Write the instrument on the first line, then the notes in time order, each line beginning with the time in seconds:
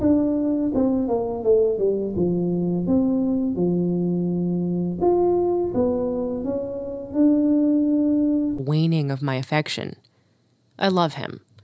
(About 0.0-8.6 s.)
tuba
0.00 D4
0.74 C4
1.07 A#3
1.43 A3
1.78 G3
2.15 F3
2.86 C4
3.55 F3
5.01 F4
5.74 B3
6.44 C#4
7.13 D4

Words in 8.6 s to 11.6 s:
waning of my affection. I love him.